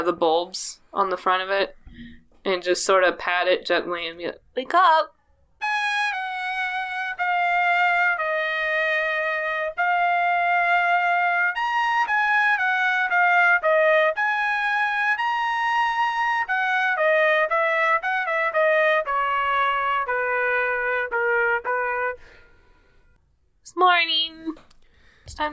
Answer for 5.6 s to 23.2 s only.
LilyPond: \new Staff \with { instrumentName = "trumpet" } { \time 4/4 \tempo 4 = 116 gis''4 fis''2 f''4~ | f''4 dis''2. | f''2.~ f''8 ais''8~ | ais''8 gis''4 fis''4 f''4 dis''8~ |
dis''8 gis''2 ais''4.~ | ais''4 fis''4 dis''4 e''4 | fis''8 e''8 dis''4 cis''2 | b'2 ais'4 b'4 | }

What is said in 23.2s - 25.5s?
It's morning. It's time